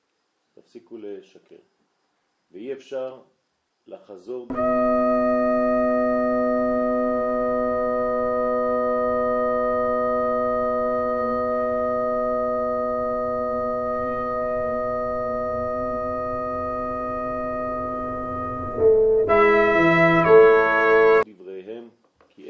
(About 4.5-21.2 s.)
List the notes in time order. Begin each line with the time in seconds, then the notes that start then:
4.50 B3 F#4 B4 D#5
18.78 A3
19.26 G#3 E4 E5
19.75 E3
20.24 A3 A4 C#5